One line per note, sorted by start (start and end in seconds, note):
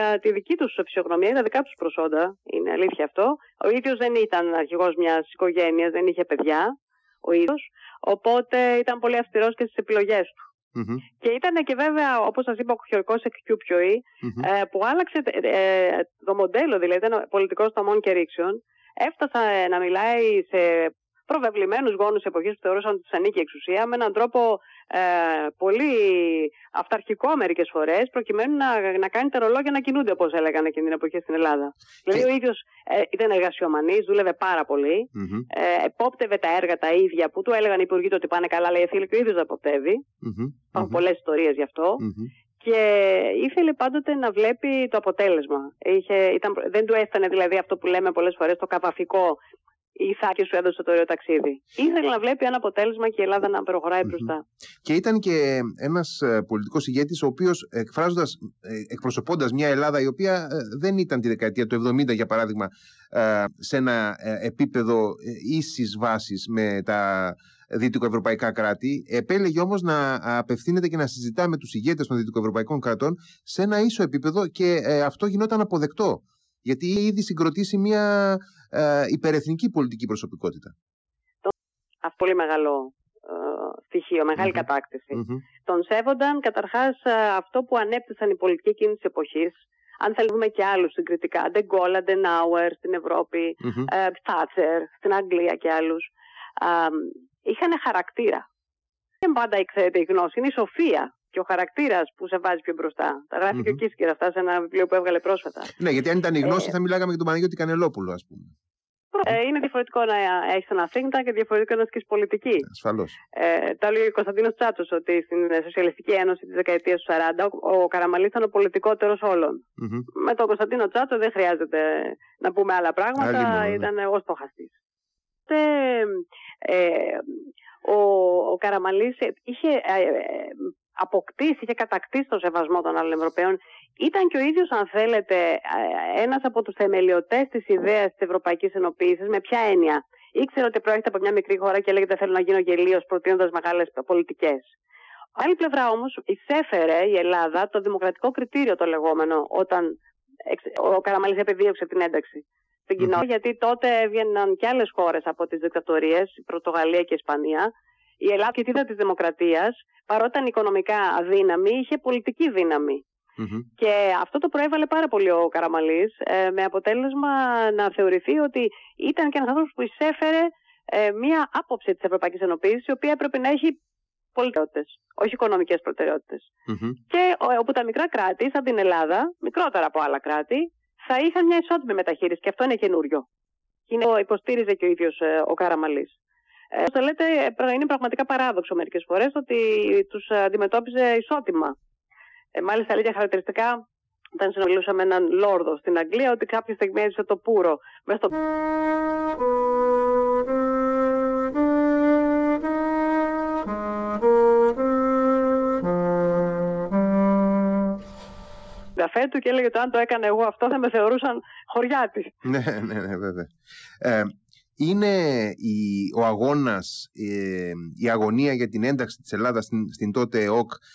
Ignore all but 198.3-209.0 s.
198.30 199.37 D#4
199.37 200.44 B3
200.45 201.52 C4
201.52 202.60 D4
202.61 203.66 D#4
203.66 204.19 G#3
204.20 204.73 A#3
204.75 205.81 C4
205.81 206.89 F3
206.90 207.97 G3